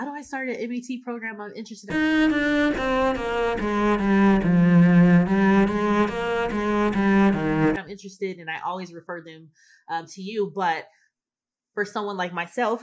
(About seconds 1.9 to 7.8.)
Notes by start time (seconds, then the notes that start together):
1.90 D#4
2.30 D4
2.77 C4
3.15 A#3
3.60 G#3
3.99 G3
4.43 F3
5.26 G3
5.68 G#3
6.08 A#3
6.51 G#3
6.94 G3
7.33 D#3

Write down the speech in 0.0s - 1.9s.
do I start an MAT program? I'm interested.